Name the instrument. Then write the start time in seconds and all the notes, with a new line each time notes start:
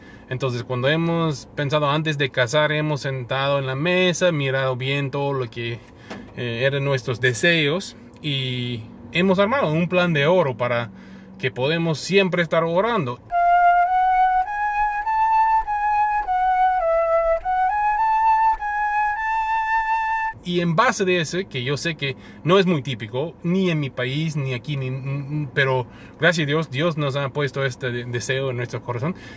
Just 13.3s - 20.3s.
flute
13.30 F5
13.85 F#5
14.44 G#5
15.04 A5
15.65 G#5
16.24 F#5
16.79 E5
17.42 F#5
17.69 G#5
17.97 A5
18.59 G#5
19.15 A5